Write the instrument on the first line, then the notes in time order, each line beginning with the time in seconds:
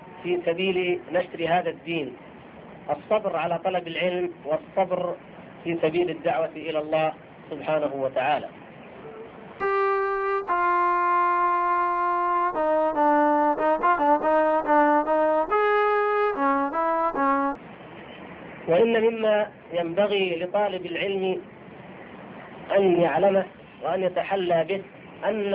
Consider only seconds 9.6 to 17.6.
trombone
9.60 G4
10.48 F4
12.54 D#4
12.94 D4
13.58 D#4
13.81 F4
13.98 D4
14.22 D#4
14.65 D4
15.05 D#4
15.50 G#4
16.35 C#4
16.72 E4
17.15 C#4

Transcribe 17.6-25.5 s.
وإن مما ينبغي لطالب العلم أن يعلمه وأن يتحلى به أن